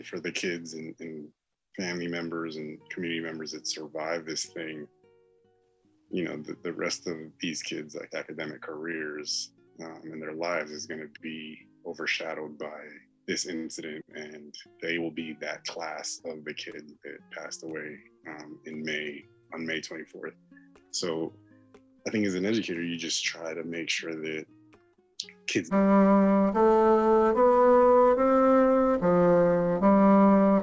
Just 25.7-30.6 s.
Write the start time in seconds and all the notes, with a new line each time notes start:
25.70 G3
26.53 A3
27.34 B3
28.16 C4
29.00 F3
29.80 G3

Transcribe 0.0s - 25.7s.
for the kids and, and family members and community members that survive this thing, you know, the, the rest of these kids' like academic careers um, and their lives is going to be overshadowed by this incident, and they will be that class of the kids that passed away um, in May on May 24th. So, I think as an educator, you just try to make sure that kids